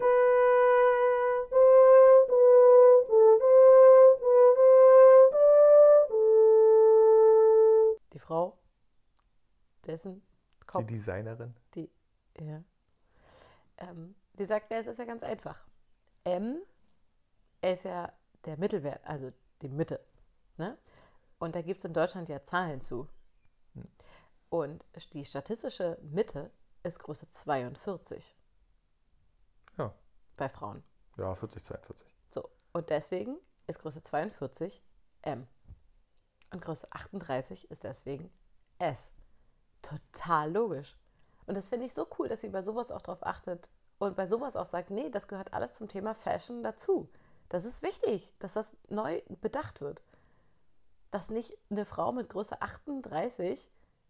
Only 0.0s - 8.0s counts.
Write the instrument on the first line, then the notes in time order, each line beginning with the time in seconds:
horn
0.00 B4
1.51 C5
2.29 B4
3.09 A4
3.40 C5
4.21 B4
4.55 C5
5.32 D5
6.10 A4